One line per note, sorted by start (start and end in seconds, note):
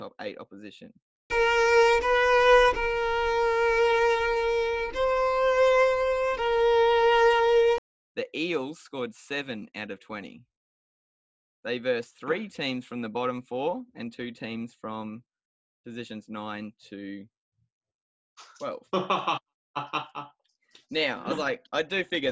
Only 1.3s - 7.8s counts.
1.30 2.00 A#4
2.01 2.73 B4
2.74 4.91 A#4
4.93 6.37 C5
6.37 7.78 A#4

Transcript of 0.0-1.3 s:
top eight opposition.